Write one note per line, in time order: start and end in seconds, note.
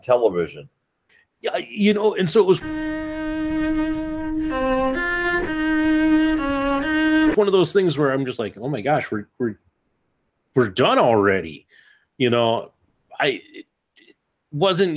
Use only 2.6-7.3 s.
2.61 4.50 D#4
4.50 4.94 C4
4.94 5.42 F4
5.45 6.38 D#4
6.38 6.82 C#4
6.82 7.29 D#4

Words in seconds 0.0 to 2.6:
television. yeah, you know and so it was